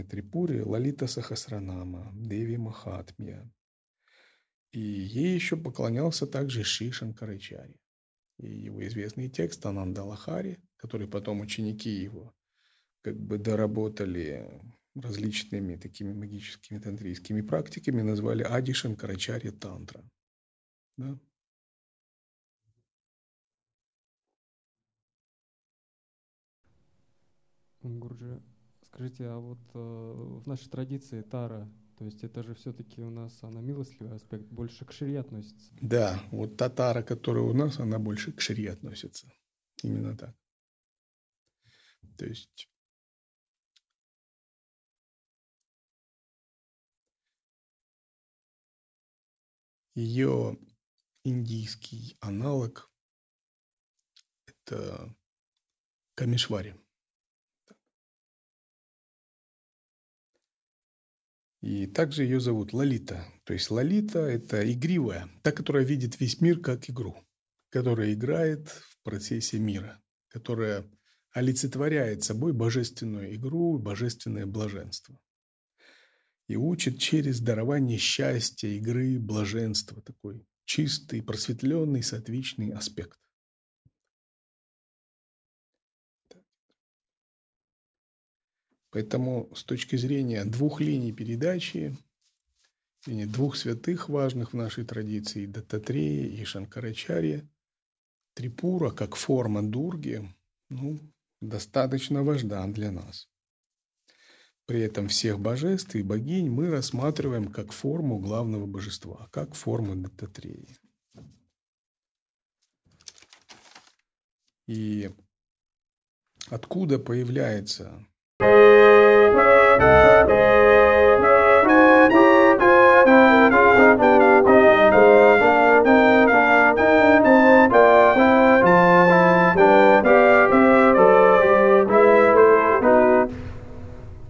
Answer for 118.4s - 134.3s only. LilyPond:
<<
  \new Staff \with { instrumentName = "trumpet" } { \time 4/4 \tempo 4 = 129 dis''2 e''4 fis''4 | dis''2 e''4 gis''4 | ais''4 gis''4 g''4 f''4 | g''8 f''8 dis''4 f''2 |
g''4 f''4 g''4 a''4 | g''2 a''2 | g''4 f''4 e''4 d''4~ | d''4 e''4 c''4 b'4 | }
  \new Staff \with { instrumentName = "horn" } { \time 4/4 c''2 cis''4 dis''4 | c''2 cis''4 c''4 | cis''4 c''4. ais'8 gis'4 | g'2 c''4 ais'4~ |
ais'2. c''4 | d''4 c''2. | b'4 d''4 c''2~ | c''4 b'4~ b'16 a'8 g'16 fis'4 | }
  \new Staff \with { instrumentName = "trombone" } { \time 4/4 gis'2. a'4 | gis'2. fis'4 | g'4 f'4 e'4 f'8 dis'8 | d'4 dis'2 d'4 |
dis'4 d'4 dis'2 | f'4 e'4 f'4 e'4 | d'4 g'2 a'4 | g'4 e'2 dis'4 | }
  \new Staff \with { instrumentName = "tuba" } { \time 4/4 gis2 cis'4 c,8 cis'8 | gis2 cis'4 dis'4 | e'4 f'4 c'4 cis'8 c'8 | b4 c'8 g8 gis4 ais4 |
c'4 ais4 dis'8 d'8 c'4 | ais4 c'4 f2 | g4 b4 c'4 fis4 | g4 gis4 a4 b4 | }
>>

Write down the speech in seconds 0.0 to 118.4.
Трипуре, Лалита Сахасранама, Деви Махатмия. И ей еще поклонялся также Ши Шанкарачари. И его известный текст Ананда Лахари, который потом ученики его как бы доработали различными такими магическими тантрийскими практиками, назвали Ади Шанкарачари Тантра. Да? Гурджи, скажите, а вот э, в нашей традиции тара, то есть это же все-таки у нас она милостливый аспект, больше к шире относится? Да, вот та тара, которая у нас, она больше к шире относится. Именно так. То есть ее индийский аналог– это Камешвари. И также ее зовут Лолита. То есть Лолита– это игривая, та, которая видит весь мир как игру, которая играет в процессе мира, которая олицетворяет собой божественную игру, божественное блаженство. И учит через дарование счастья, игры, блаженства, такой чистый, просветленный, сатвичный аспект. Поэтому с точки зрения двух линий передачи, двух святых важных в нашей традиции, Дататрея и Шанкарачарья, Трипура как форма дурги, ну, достаточно важна для нас. При этом всех божеств и богинь мы рассматриваем как форму главного божества, как форму Дататреи. И откуда появляется